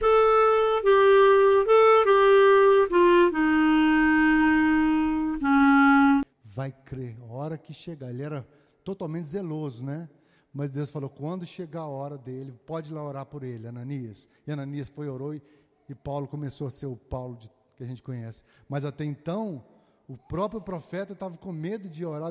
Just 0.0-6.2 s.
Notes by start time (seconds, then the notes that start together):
0.01 A4
0.83 G4
1.66 A4
2.05 G4
2.90 F4
3.31 D#4
5.40 C#4